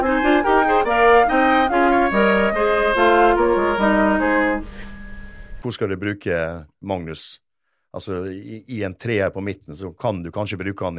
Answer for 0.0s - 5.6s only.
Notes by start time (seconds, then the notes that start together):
0.00 C4 D#4 C5 G#5
0.22 D4 F4
0.43 D#4 G4 A#4 G5
0.64 G#4 C5
0.84 A#3 A#4 D5 F5
1.25 C4 D#4 D#5 G5
1.68 C#4 F4 G#4 F5
1.90 C#5
2.11 G3 A#4 D#5
2.52 G#3 G#4 C5
2.94 A3 F4 F5
3.35 A#3 A#4 C#5
3.56 G#3
3.77 G3 D#4 D#5
4.19 G#3 G#4 C5